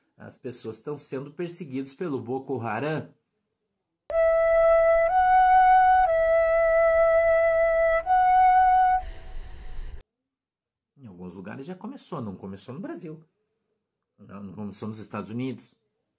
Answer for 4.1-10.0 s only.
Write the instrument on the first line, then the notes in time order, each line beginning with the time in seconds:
flute
4.10 E5
5.08 F#5
6.06 E5
8.03 F#5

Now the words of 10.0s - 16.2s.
Em alguns lugares já começou, não começou no Brasil, não começou nos Estados Unidos,